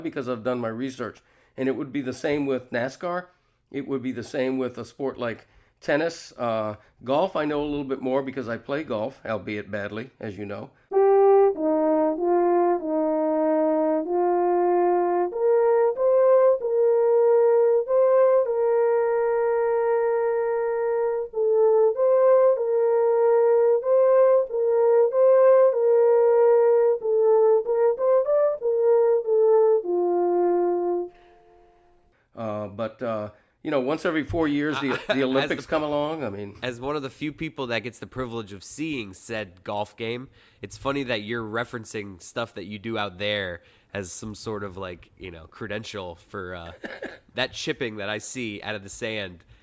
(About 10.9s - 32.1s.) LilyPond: \new Staff \with { instrumentName = "horn" } { \time 4/4 \tempo 4 = 95 g'4 dis'4 f'4 dis'4~ | dis'4 f'2 ais'4 | c''4 ais'2 c''4 | ais'1~ |
ais'8 a'4 c''4 ais'4.~ | ais'8 c''4 ais'4 c''4 ais'8~ | ais'4. a'4 ais'8 c''8 d''8 | ais'4 a'4 f'2 | }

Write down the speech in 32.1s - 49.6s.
Uh, but uh, you know, once every four years, the, the Olympics come along. I mean, as one of the few people that gets the privilege of seeing said golf game, it's funny that you're referencing stuff that you do out there as some sort of like you know credential for uh, that chipping that I see out of the sand